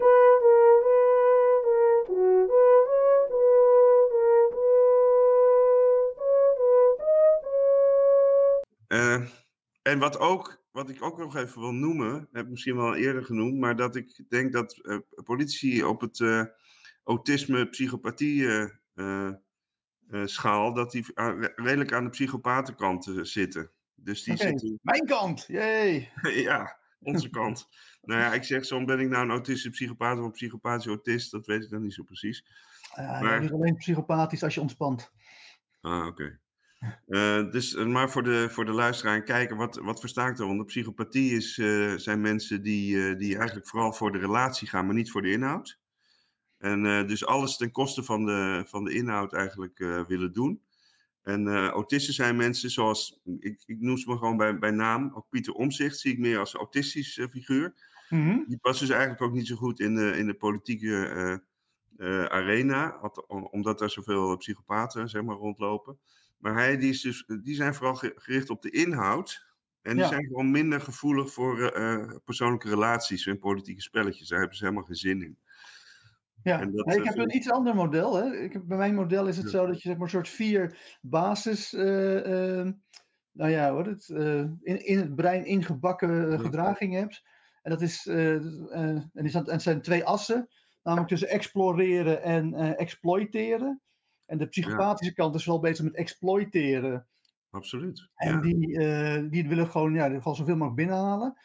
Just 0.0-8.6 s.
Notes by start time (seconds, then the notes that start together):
0.00 B4
0.40 A#4
0.82 B4
1.63 A#4
2.08 F#4
2.48 B4
2.86 C#5
3.30 B4
4.10 A#4
4.51 B4
6.17 C#5
6.56 B4
6.99 D#5
7.42 C#5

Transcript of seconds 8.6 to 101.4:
En wat, ook, wat ik ook nog even wil noemen, heb ik misschien wel eerder genoemd, maar dat ik denk dat politici op het autisme-psychopathie eh, eh, schaal, dat die aan- redelijk aan de psychopatenkant eh, zitten. Dus die zitten Mijn kant, jee. ja, onze kant. nou ja, ik zeg zo, ben ik nou een autistische psychopaat of een psychopathische autist? Dat weet ik dan niet zo precies. Uh, Maar- alleen psychopathisch als je ontspant. Ah, oké. Eh, dus, eh, maar voor de, voor de luisteraar en kijker, wat, wat versta ik daaronder? Psychopathie is, eh, zijn mensen die, eh, die eigenlijk vooral voor de relatie gaan, maar niet voor de inhoud. En eh, dus alles ten koste van de, van de inhoud eigenlijk eh, willen doen. En eh, autisten zijn mensen zoals, ik, ik noem ze maar gewoon bij, bij naam, ook Pieter Omzicht zie ik meer als autistisch eh, figuur. Mhm. Die past dus eigenlijk ook niet zo goed in de, in de politieke arena, omdat daar zoveel psychopaten zeg maar, rondlopen. Maar hij, die, is dus, die zijn vooral ge- gericht op de inhoud. En die Ja. zijn gewoon minder gevoelig voor persoonlijke relaties en politieke spelletjes. Daar hebben ze helemaal geen zin in. Ja, En dat, nee, ik heb een iets ander model. Hè. Ik heb, bij mijn model is het Ja. zo dat je zeg maar, een soort vier basis. eh, eh, nou ja, hoor, het, eh, in, in het brein ingebakken eh, gedraging hebt. En dat is. en, is dat, en het zijn twee assen. Namelijk tussen exploreren en exploiteren. En de psychopathische kant is wel bezig met exploiteren. Absoluut. En Ja. die, eh, die willen gewoon, ja, gewoon zoveel mogelijk binnenhalen.